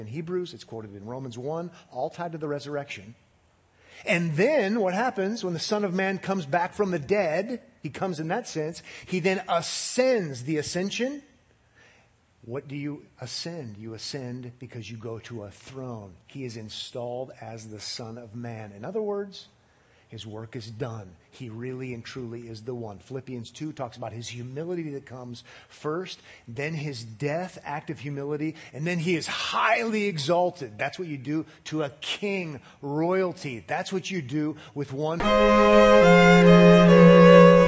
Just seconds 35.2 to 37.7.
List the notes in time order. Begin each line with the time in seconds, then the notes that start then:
35.20 G#3 G#4 C5 D#5
36.01 F3 F5
36.46 D#5
36.87 B4 C#5